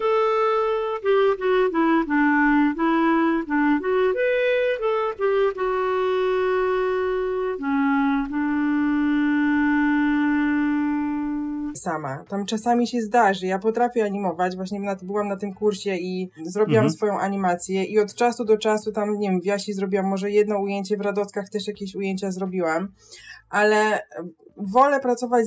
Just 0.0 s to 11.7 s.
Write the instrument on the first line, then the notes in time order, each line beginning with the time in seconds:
clarinet
0.00 A4
1.02 G4
1.37 F#4
1.70 E4
2.06 D4
2.74 E4
3.46 D4
3.80 F#4
4.14 B4
4.79 A4
5.18 G4
5.55 F#4
7.58 C#4
8.29 D4